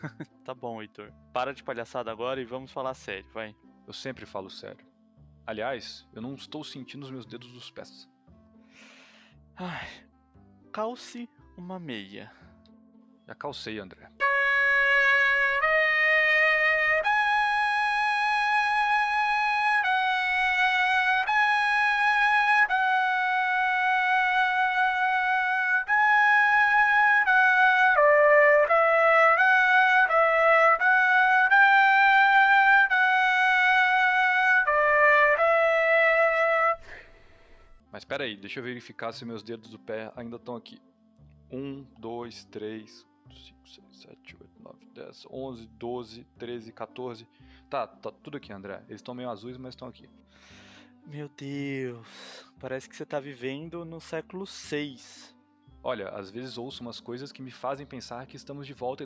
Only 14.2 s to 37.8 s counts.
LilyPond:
\new Staff \with { instrumentName = "trumpet" } { \time 4/4 \tempo 4 = 85 cis''2 dis''2 | gis''1 | fis''2 gis''2 | fis''1~ |
fis''8 gis''2 fis''4 d''8~ | d''8 e''4 fis''4 e''4 fis''8~ | fis''8 g''2 fis''4.~ | fis''4 d''4 e''2 | }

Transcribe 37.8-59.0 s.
Mas espera aí, deixa eu verificar se meus dedos do pé ainda estão aqui. Um, dois, três, cinco, seis, sete, oito, nove, dez, onze, doze, treze, 14. Tá, tá tudo aqui, André. Eles estão meio azuis, mas estão aqui. Meu Deus, parece que você está vivendo no século VI. Olha, às vezes ouço umas coisas que me fazem pensar que estamos de volta à